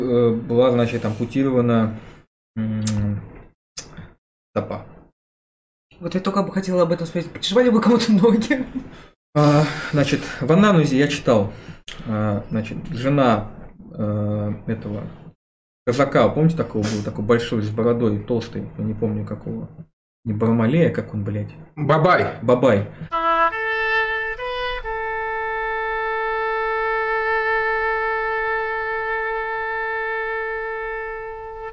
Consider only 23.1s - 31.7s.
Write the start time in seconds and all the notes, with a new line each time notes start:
23.11 E4
23.50 A4
24.38 B4
24.84 A4